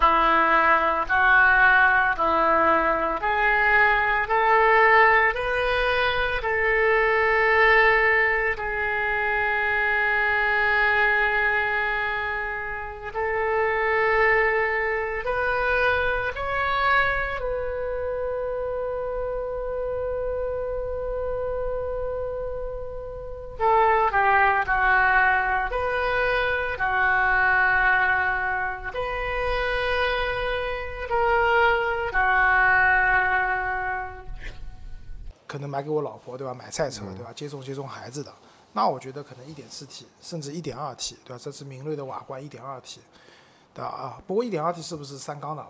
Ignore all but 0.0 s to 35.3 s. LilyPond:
\new Staff \with { instrumentName = "oboe" } { \time 4/4 \tempo 4 = 56 e'4 fis'4 e'4 gis'4 | a'4 b'4 a'2 | gis'1~ | gis'16 a'2 b'4 cis''8.~ |
cis''16 b'2.~ b'8.~ | b'2 a'8 g'8 fis'4 | b'4 fis'2 b'4~ | b'4 ais'4 fis'2 | }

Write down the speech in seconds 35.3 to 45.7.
可能买给我老婆，对吧？买赛车，对吧？接送接送孩子的，那我觉得可能一点四 T 甚至一点二 T，对吧？这是明锐的瓦罐一点二 T，对吧？啊，不过一点二 T 是不是三缸的？